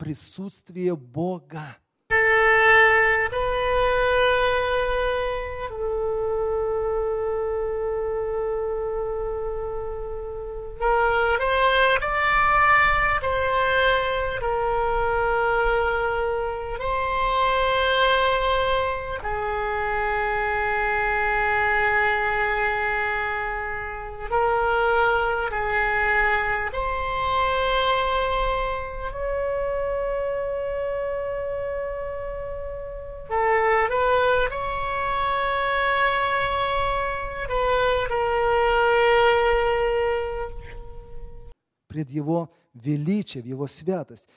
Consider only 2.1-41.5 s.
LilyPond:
\new Staff \with { instrumentName = "oboe" } { \time 4/4 \tempo 4 = 50 a'4 b'2 a'4~ | a'2.~ a'16 ais'8 c''16~ | c''16 d''4 c''4 ais'4.~ ais'16~ | ais'16 c''2 gis'4.~ gis'16~ |
gis'2~ gis'8 ais'4 gis'8~ | gis'8 c''2 cis''4.~ | cis''2 a'8 b'8 cis''4~ | cis''4. b'8 ais'2 | }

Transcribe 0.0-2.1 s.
присутствие Бога